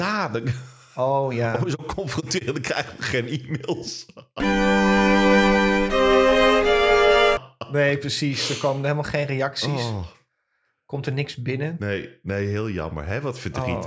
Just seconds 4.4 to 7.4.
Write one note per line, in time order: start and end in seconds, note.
4.40 5.90 G3
4.40 5.88 D4
4.40 5.88 B4
4.40 5.89 G5
5.89 6.63 C4
5.89 6.27 G4
5.89 6.64 C5
5.89 6.63 D#5
6.27 7.37 G#4
6.63 7.37 A#3
6.63 7.37 D5
6.63 7.37 F5